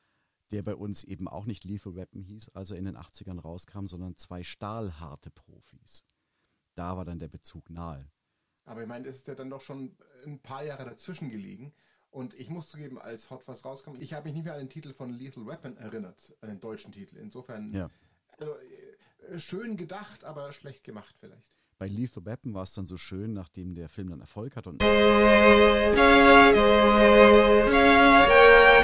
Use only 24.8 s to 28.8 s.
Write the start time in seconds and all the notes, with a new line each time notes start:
24.80 G#3 G#4 C5 D#5
25.95 C#4 C#5 F5
26.53 G#3 C5 D#5
27.66 C#4 C#5 F5
28.25 A#3 A#4 G5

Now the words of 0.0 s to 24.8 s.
der bei uns eben auch nicht Lethal Weapon hieß, als er in den 80ern rauskam, sondern zwei stahlharte Profis. Da war dann der Bezug nahe. Aber ich meine, es ist ja dann doch schon ein paar Jahre dazwischen gelegen. Und ich muss zugeben, als Hot was rauskommt, ich habe mich nicht mehr an den Titel von Lethal Weapon erinnert, an den deutschen Titel. Insofern Ja. also, äh, schön gedacht, aber schlecht gemacht vielleicht. Bei Lethal Weapon war es dann so schön, nachdem der Film dann Erfolg hatte und